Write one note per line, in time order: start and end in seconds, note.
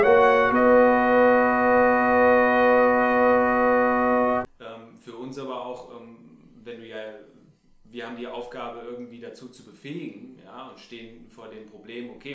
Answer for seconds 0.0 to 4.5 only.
0.00 0.50 A#3
0.00 4.45 F#4
0.00 0.49 C#5
0.00 0.52 F#5
0.50 4.44 B3
0.50 4.45 B4
0.50 4.45 D#5